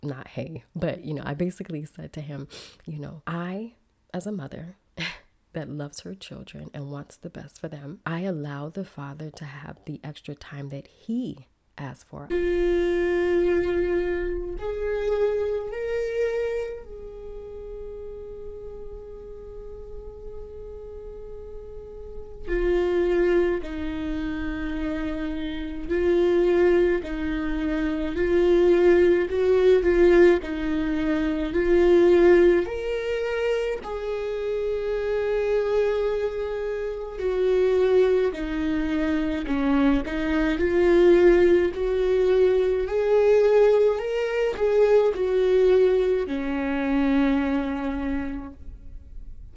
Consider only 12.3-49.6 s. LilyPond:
\new Staff \with { instrumentName = "viola" } { \time 4/4 \tempo 4 = 53 f'2 gis'4 ais'4 | gis'1~ | gis'4 f'4 dis'2 | f'4 dis'4 f'4 fis'8 f'8 |
dis'4 f'4 ais'4 gis'4~ | gis'2 fis'4 dis'4 | cis'8 dis'8 f'4 fis'4 gis'4 | ais'8 gis'8 fis'4 cis'2 | }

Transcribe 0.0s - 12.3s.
not hey, but you know, I basically said to him, you know, I, as a mother, that loves her children and wants the best for them, I allow the father to have the extra time that he asked for.